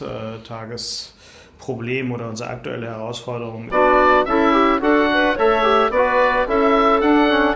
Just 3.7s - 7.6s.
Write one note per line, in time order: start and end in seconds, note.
3.70 4.25 B3
3.70 4.27 D4
3.70 4.26 F#4
3.70 4.25 D5
4.25 4.80 C#4
4.25 4.80 E4
4.25 4.52 A4
4.25 4.80 E5
4.52 4.80 G4
4.80 5.35 D4
4.80 5.35 F#4
4.80 5.07 A4
4.80 5.38 F#5
5.13 5.35 B4
5.35 5.90 A3
5.35 5.62 A4
5.35 5.90 C#5
5.35 5.91 E5
5.62 5.90 G4
5.90 6.45 B3
5.90 6.47 B4
5.90 6.46 D5
5.96 6.47 F#4
6.47 7.02 C#4
6.47 7.01 E4
6.47 7.56 A4
6.47 7.00 E5
7.00 7.28 D4
7.00 7.56 D4
7.00 7.55 F#5
7.28 7.56 C#4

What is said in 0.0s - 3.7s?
äh, Tagesproblem oder unsere aktuelle Herausforderung